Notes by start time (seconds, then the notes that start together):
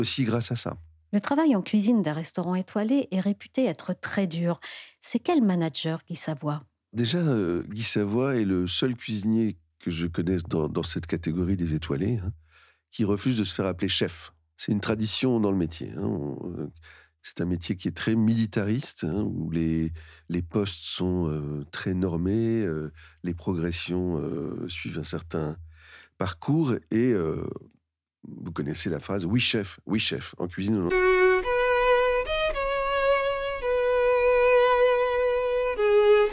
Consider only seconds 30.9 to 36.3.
30.90 F#4
31.43 B4
32.26 D#5
32.53 C#5
33.61 B4
35.76 G#4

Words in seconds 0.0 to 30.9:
aussi grâce à ça. Le travail en cuisine d'un restaurant étoilé est réputé être très dur. C'est quel manager Guy Savoie? Déjà, euh, Guy Savoie est le seul cuisinier que je connaisse dans, cette catégorie des étoilés hein, qui refuse de se faire appeler chef. C'est une tradition dans le métier. Hein. Euh, c'est un métier qui est très militariste, hein, où les, les postes sont euh, très normés, euh, les progressions suivent un certain parcours, et vous connaissez la phrase oui chef, oui chef. En cuisine, on